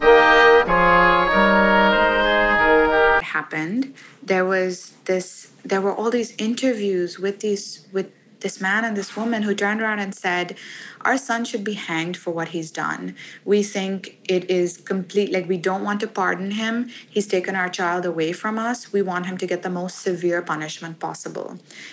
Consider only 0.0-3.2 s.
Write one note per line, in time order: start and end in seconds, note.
0.00 0.64 D#3
0.00 0.67 A#3
0.00 0.65 G4
0.00 0.65 D#5
0.66 1.30 F3
0.66 1.26 F4
0.66 1.31 G#4
0.66 1.91 C#5
1.26 3.20 D#4
1.26 2.24 A#4
1.33 1.95 G3
1.91 2.57 G#3
1.91 2.55 C5
2.24 2.88 G#4
2.57 3.20 D#3
2.57 3.20 A#4
2.90 3.20 G4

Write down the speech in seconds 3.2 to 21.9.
happened. There was this there were all these interviews with these with this man and this woman who turned around and said, Our son should be hanged for what he's done. We think it is complete, like, we don't want to pardon him. He's taken our child away from us. We want him to get the most severe punishment possible.